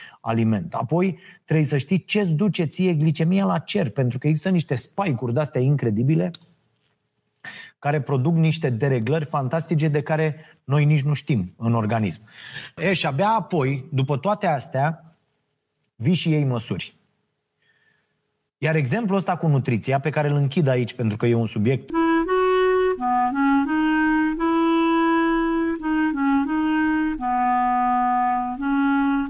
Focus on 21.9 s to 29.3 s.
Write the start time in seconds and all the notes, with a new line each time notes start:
21.90 E4
22.25 F#4
22.96 B3
23.31 C#4
23.65 D#4
24.36 E4
25.79 D#4
26.13 C#4
26.45 D#4
27.18 B3
28.57 C#4